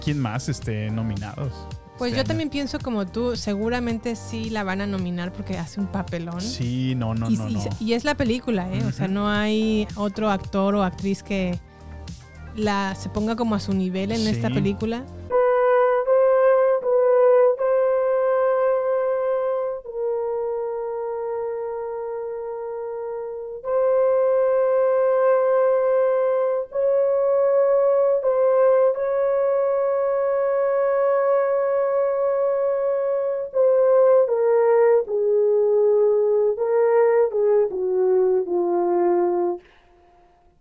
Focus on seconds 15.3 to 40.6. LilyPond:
\new Staff \with { instrumentName = "horn" } { \time 4/4 \tempo 4 = 79 b'4 c''4 b'4 c''4~ | c''2 ais'2~ | ais'2. c''4~ | c''2. cis''4~ |
cis''4 c''4 cis''2~ | cis''1 | c''4 ais'4 gis'2 | ais'4 gis'8 fis'4 f'4. | }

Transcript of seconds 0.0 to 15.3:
quién más esté nominados. Pues este yo año. también pienso como tú, seguramente sí la van a nominar porque hace un papelón. Sí, no, no, y, no, y- no. y es la película, ¿eh? O sea, no hay otro actor o actriz que la se ponga como a su nivel en esta película.